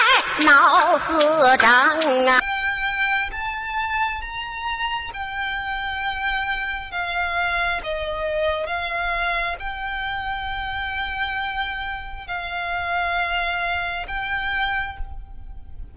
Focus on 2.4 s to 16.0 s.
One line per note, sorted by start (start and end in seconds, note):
2.40 3.30 G5
3.31 4.21 A5
4.21 5.11 A#5
5.13 6.91 G5
6.91 7.81 F5
7.83 8.66 D#5
8.66 9.56 F5
9.59 12.27 G5
12.27 14.06 F5
14.07 14.97 G5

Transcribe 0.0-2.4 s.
闹四张啊。